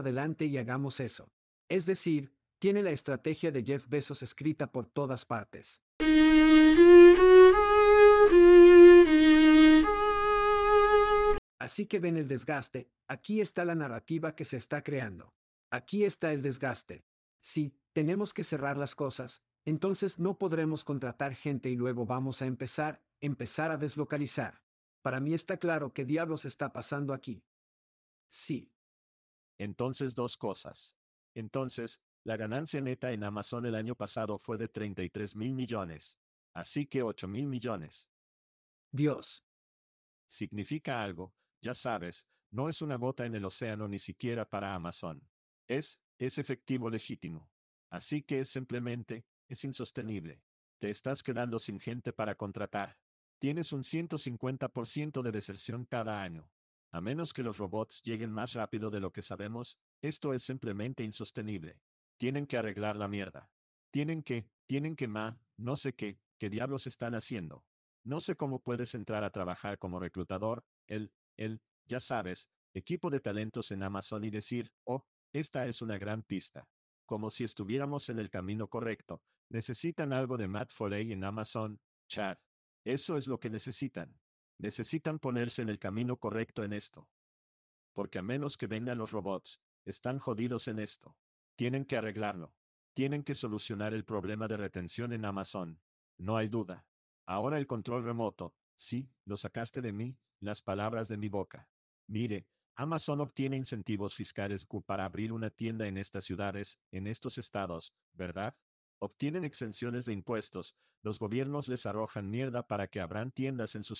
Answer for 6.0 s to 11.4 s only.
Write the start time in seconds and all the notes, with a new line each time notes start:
6.00 D#4
6.76 F4
7.17 F#4
7.52 G#4
8.30 F4
9.05 D#4
9.83 G#4